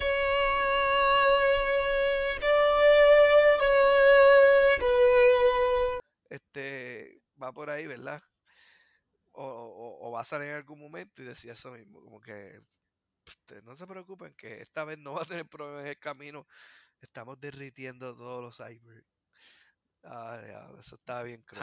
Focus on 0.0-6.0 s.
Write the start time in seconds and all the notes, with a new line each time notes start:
0.00 C#5
2.41 D5
3.59 C#5
4.80 B4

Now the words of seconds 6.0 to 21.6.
este va por ahí, ¿verdad? O, o- o va a salir en algún momento y decía eso mismo, como que "Ustedes no se preocupen que esta vez no va a tener problemas en el camino, estamos derritiendo todos los icebergs. Ah, eso estaba bien cruel.